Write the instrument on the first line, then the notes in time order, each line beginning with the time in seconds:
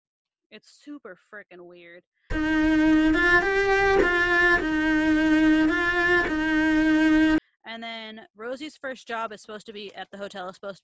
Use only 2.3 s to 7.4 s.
cello
2.32 D#4
3.14 F4
3.42 G4
4.02 F4
4.60 D#4
5.68 F4
6.27 D#4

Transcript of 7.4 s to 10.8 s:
And then Rosie's first job is supposed to be at the hotel, is supposed to